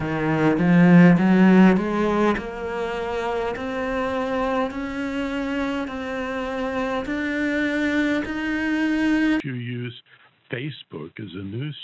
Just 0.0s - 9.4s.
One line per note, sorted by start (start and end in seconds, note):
0.00 0.57 D#3
0.58 1.17 F3
1.18 1.76 F#3
1.76 2.35 G#3
2.37 3.55 A#3
3.56 4.71 C4
4.71 5.87 C#4
5.87 7.05 C4
7.05 8.23 D4
8.25 9.40 D#4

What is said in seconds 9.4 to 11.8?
you use Facebook as a news